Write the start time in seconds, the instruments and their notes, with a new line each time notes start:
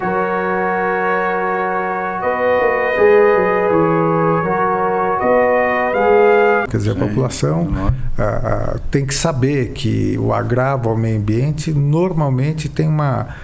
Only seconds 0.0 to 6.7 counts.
0.00 tuba F#3, trombone F#4, horn A#4, trumpet C#5
2.21 tuba B3, horn B4, trumpet D#5
2.59 tuba A#3
2.96 tuba G#3, trombone G#4
3.34 tuba F#3
3.70 tuba E3, trumpet C#5
4.42 tuba F#3, trombone F#4, horn A#4
5.19 tuba B3, horn B4, trumpet D#5
5.93 tuba G#3, trombone G#4, trumpet F5